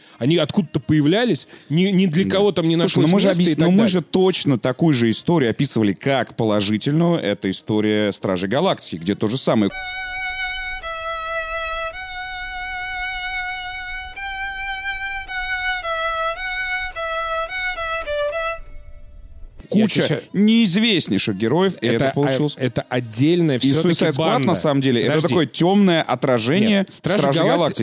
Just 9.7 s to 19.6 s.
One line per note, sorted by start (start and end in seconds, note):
9.70 10.81 F#5
10.82 11.92 E5
11.92 14.15 F#5
14.15 15.26 G5
15.27 15.83 F#5
15.83 16.35 E5
16.35 16.91 F#5
16.95 17.48 E5
17.48 17.76 F#5
17.76 18.03 E5
18.06 18.31 D5
18.31 18.59 E5